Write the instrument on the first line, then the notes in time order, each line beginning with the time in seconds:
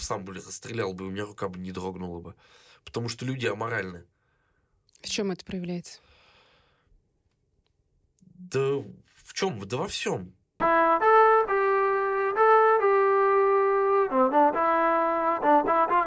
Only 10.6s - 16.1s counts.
trombone
10.60 E4
11.00 A4
11.48 G4
12.36 A4
12.80 G4
14.10 C4
14.31 D4
14.54 E4
15.42 D4
15.66 E4
15.89 F4